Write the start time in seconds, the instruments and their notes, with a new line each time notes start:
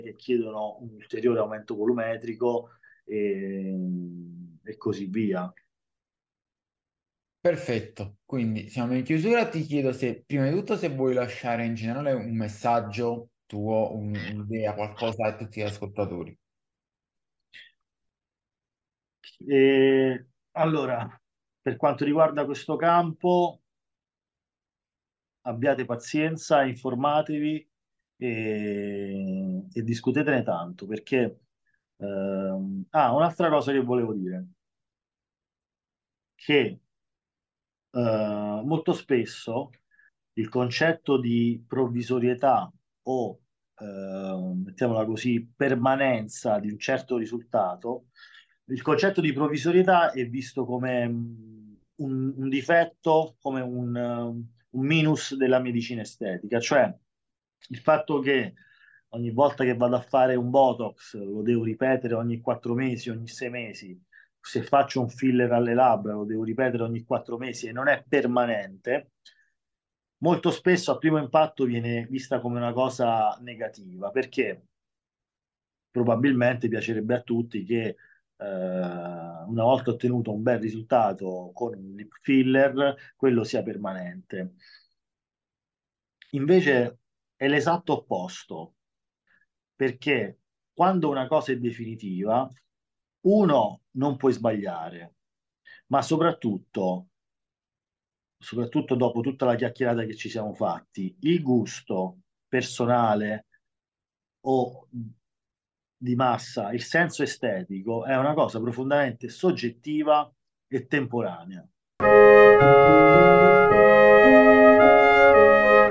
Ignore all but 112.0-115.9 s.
112.00 tuba G#3, trombone G#4, horn C5, trumpet D#5
112.55 tuba C#3, horn C#5, trumpet F5
112.84 tuba D#3
113.13 tuba F3
113.40 tuba F#3
113.69 tuba G#3, horn C5, trumpet D#5
114.22 tuba C4, horn D#5
114.79 tuba C#4, trumpet F5
115.07 horn C#5
115.33 tuba G#3, trumpet D#5
115.61 horn C5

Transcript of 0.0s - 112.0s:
che chiedono un ulteriore aumento volumetrico e, e così via. Perfetto, quindi siamo in chiusura. Ti chiedo se prima di tutto se vuoi lasciare in generale un messaggio tuo, un- un'idea, qualcosa a tutti gli ascoltatori. E, allora, per quanto riguarda questo campo, abbiate pazienza, informatevi e, e discutetene tanto, perché... ehm, ah, un'altra cosa che volevo dire, che eh, molto spesso il concetto di provvisorietà o, eh, mettiamola così, permanenza di un certo risultato, il concetto di provvisorietà è visto come mm, un, un difetto, come un, un minus della medicina estetica, cioè il fatto che ogni volta che vado a fare un Botox lo devo ripetere ogni quattro mesi, ogni sei mesi, se faccio un filler alle labbra lo devo ripetere ogni quattro mesi e non è permanente, molto spesso a primo impatto viene vista come una cosa negativa, perché probabilmente piacerebbe a tutti che una volta ottenuto un bel risultato con un lip filler, quello sia permanente. Invece è l'esatto opposto, perché quando una cosa è definitiva, uno, non puoi sbagliare, ma soprattutto, soprattutto dopo tutta la chiacchierata che ci siamo fatti, il gusto personale o di massa, il senso estetico è una cosa profondamente soggettiva e temporanea.